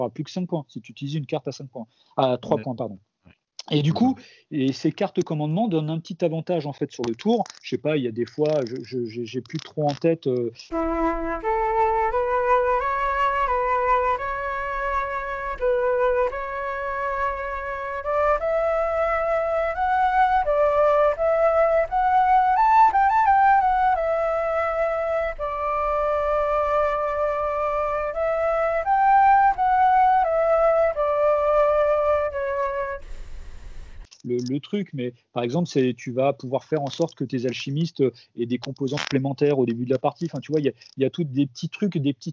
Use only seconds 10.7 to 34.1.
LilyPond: \new Staff \with { instrumentName = "flute" } { \time 4/4 \tempo 4 = 86 e'4 a'4 b'4 cis''4 | b'4 cis''2 b'4 | cis''2~ cis''8 d''8 e''4~ | e''4 fis''4 d''4 e''4 |
fis''4 a''8 g''16 a''16 g''8 fis''8 e''4~ | e''4 d''2.~ | d''4 e''4 g''4 fis''4 | e''4 d''2 cis''4 | }